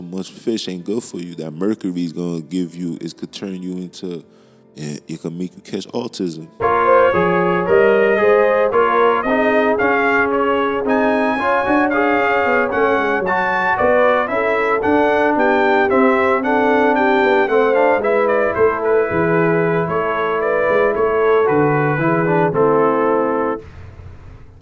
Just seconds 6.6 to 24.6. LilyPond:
<<
  \new Staff \with { instrumentName = "trumpet" } { \time 4/4 \tempo 4 = 113 cis''2 dis''2 | cis''4 dis''4 f''4 cis''4 | gis''2 f''4. fis''8~ | fis''8 a''4 d''4 e''4 fis''8~ |
fis''8 g''4 e''4 fis''4 g''8~ | g''8 fis''8 f''8 e''8 d''8 c''8 b'4~ | b'4 cis''4 d''4 cis''4 | b'2 a'2 | }
  \new Staff \with { instrumentName = "horn" } { \time 4/4 ais'8 c''8 cis''2 c''4 | ais'4 gis'2.~ | gis'4 cis''2.~ | cis''4. b'4 a'4.~ |
a'8 g'2 a'4 g'8~ | g'8 c''4 b'4 a'4 gis'8~ | gis'4 a'4 b'4 a'4~ | a'4 gis'4 e'2 | }
  \new Staff \with { instrumentName = "trombone" } { \time 4/4 f'4 gis'4 ais'4 gis'4 | f'4 dis'4 cis'2 | dis'4 f'8 fis'8 gis'4. cis'8~ | cis'8 fis'2 e'4 d'8~ |
d'4. c'4 d'4.~ | d'8 c'8 d'8 e'2~ e'8~ | e'1 | fis'4 e'8 d'8 c'2 | }
  \new Staff \with { instrumentName = "tuba" } { \time 4/4 ais4 f4 g4 gis4 | ais4 c'4 cis'2 | c'4 cis'8 d'4 cis'8 b8 a8 | gis8 fis4 b4 cis'4 d'8~ |
d'8 b4 c'2~ c'8 | b8 a4 gis4 a4 e8~ | e4 a4. gis8 a4 | d4 e4 a2 | }
>>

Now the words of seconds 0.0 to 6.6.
much fish ain't good for you. That mercury is gonna give you. It could turn you into and it can make you catch autism.